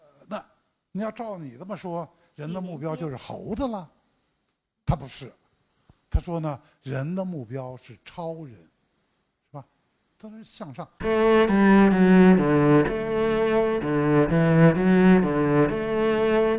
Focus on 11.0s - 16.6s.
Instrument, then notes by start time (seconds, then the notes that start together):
cello
11.03 A3
11.48 G3
11.91 F#3
12.38 D3
12.87 A3
13.82 D3
14.29 E3
14.75 F#3
15.22 D3
15.69 A3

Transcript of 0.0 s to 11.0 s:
那你要照你这么说，人的目标就是猴子了？他不是，他说呢，人的目标是超人，是吧？都是向上。